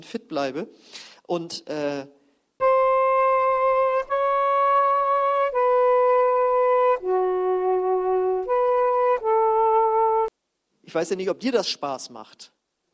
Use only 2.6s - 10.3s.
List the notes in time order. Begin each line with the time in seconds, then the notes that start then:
2.60 C5
4.08 C#5
5.51 B4
7.00 F#4
8.46 B4
9.20 A4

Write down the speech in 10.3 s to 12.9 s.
ich weiß ja nicht, ob dir das Spaß macht